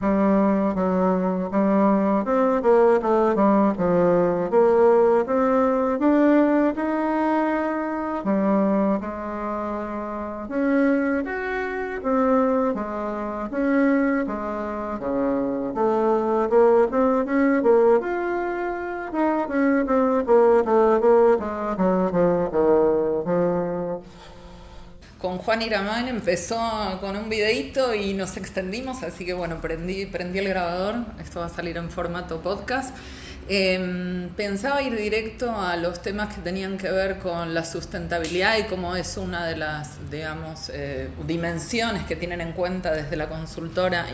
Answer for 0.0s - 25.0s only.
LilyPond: \new Staff \with { instrumentName = "bassoon" } { \time 4/4 \tempo 4 = 80 g4 fis4 g4 c'8 ais8 | a8 g8 f4 ais4 c'4 | d'4 dis'2 g4 | gis2 cis'4 fis'4 |
c'4 gis4 cis'4 gis4 | cis4 a4 ais8 c'8 cis'8 ais8 | f'4. dis'8 cis'8 c'8 ais8 a8 | ais8 gis8 fis8 f8 dis4 f4 | }